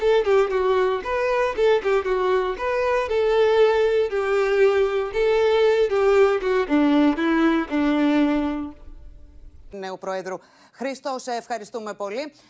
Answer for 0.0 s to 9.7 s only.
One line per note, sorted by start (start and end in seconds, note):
0.00 0.24 A4
0.24 0.50 G4
0.50 1.01 F#4
1.03 1.55 B4
1.56 1.82 A4
1.83 2.04 G4
2.04 2.55 F#4
2.58 3.08 B4
3.08 4.09 A4
4.09 5.11 G4
5.13 5.89 A4
5.89 6.40 G4
6.41 6.67 F#4
6.68 7.16 D4
7.16 7.68 E4
7.69 8.72 D4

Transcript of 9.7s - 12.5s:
νέου Προέδρου. Χρήστος, σε ευχαριστούμε πολύ.